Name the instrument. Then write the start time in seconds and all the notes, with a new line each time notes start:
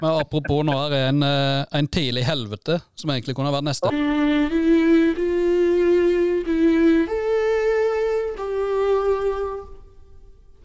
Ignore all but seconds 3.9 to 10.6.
viola
3.90 D4
4.50 E4
5.16 F4
6.46 E4
7.07 A4
8.37 G4